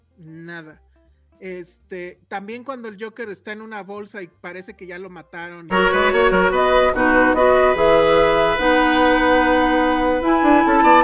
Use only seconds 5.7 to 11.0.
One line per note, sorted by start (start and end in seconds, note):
5.70 5.89 F#3
5.70 6.94 F#4
5.70 5.91 A#4
5.70 6.51 C#5
5.91 6.12 G#3
5.91 6.12 B4
6.12 6.30 A#3
6.12 6.31 C#5
6.30 6.50 F#3
6.30 6.51 A#4
6.50 6.91 B3
6.50 6.92 B4
6.50 6.95 D#5
6.93 7.33 B2
6.93 7.36 D#4
6.93 7.36 F#4
6.93 7.34 B4
7.33 7.74 B3
7.33 7.74 F#4
7.33 10.64 B4
7.33 7.75 D#5
7.74 8.57 E3
7.74 8.57 G#4
7.74 8.57 E5
8.57 10.21 B3
8.57 10.22 D#4
8.57 10.22 F#5
10.21 10.42 E4
10.21 11.04 E4
10.21 10.65 G#5
10.42 10.62 D4
10.65 10.82 C#4
10.65 10.83 A4
10.65 11.04 A5
10.82 11.03 B3
10.82 11.04 D5